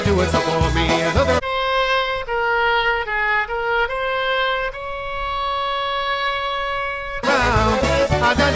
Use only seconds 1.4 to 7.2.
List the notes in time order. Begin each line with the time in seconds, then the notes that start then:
1.42 C5
2.27 A#4
3.06 G#4
3.48 A#4
3.88 C5
4.73 C#5